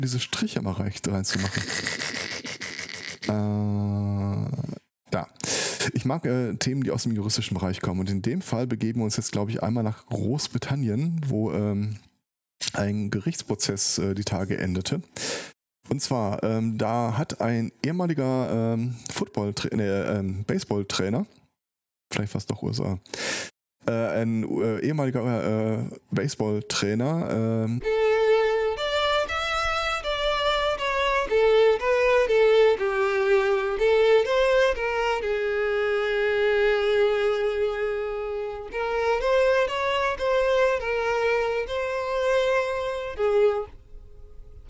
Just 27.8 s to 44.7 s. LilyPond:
\new Staff \with { instrumentName = "violin" } { \time 4/4 \tempo 4 = 121 a'2 d''4 e''4~ | e''8 d''4. cis''4 a'4 | b'4 a'4 g'2 | a'4 c''4 ais'4 gis'4~ |
gis'1~ | gis'2 ais'4 c''4 | cis''4 c''4~ c''16 ais'4.~ ais'16 | c''2. gis'4 | }